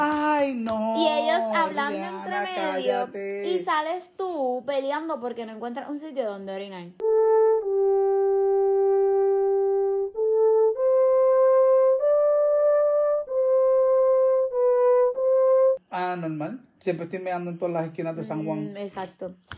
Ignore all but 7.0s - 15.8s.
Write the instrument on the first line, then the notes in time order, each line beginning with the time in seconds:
horn
7.00 A4
7.61 G4
10.14 A4
10.75 C5
11.99 D5
13.27 C5
14.51 B4
15.14 C5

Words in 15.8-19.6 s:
Ah, normal. Siempre estoy meando en todas las esquinas de San Juan. Mm, exacto.